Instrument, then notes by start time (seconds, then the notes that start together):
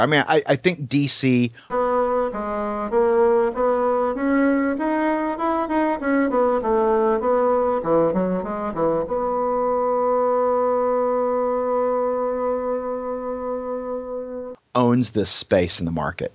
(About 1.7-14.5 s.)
bassoon
1.70 B3
2.33 G#3
2.90 A#3
3.54 B3
4.15 C#4
4.78 D#4
5.38 E4
5.68 D#4
6.00 C#4
6.30 B3
6.62 A3
7.20 B3
7.82 E3
8.13 F#3
8.43 G#3
8.74 E3
9.07 B3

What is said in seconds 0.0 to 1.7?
I mean, I, I think DC